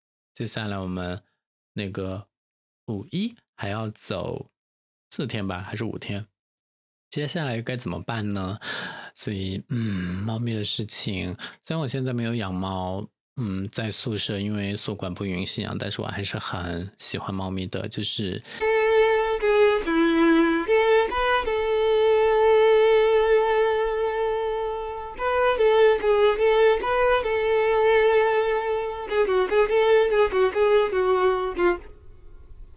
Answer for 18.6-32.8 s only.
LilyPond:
\new Staff \with { instrumentName = "violin" } { \time 4/4 \tempo 4 = 146 a'2 gis'4 e'4~ | e'4 a'4 b'4 a'4~ | a'1~ | a'1 |
b'4 a'4 gis'4 a'4 | b'4 a'2.~ | a'4. gis'8 fis'8 gis'8 a'4 | gis'8 fis'8 gis'4 fis'4. f'8 | }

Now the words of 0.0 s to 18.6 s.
接下来我们那个五一还要走四天吧，还是五天？接下来该怎么办呢？所以，嗯，猫咪的事情，虽然我现在没有养猫，嗯，在宿舍因为宿管不允许养，但是我还是很喜欢猫咪的，就是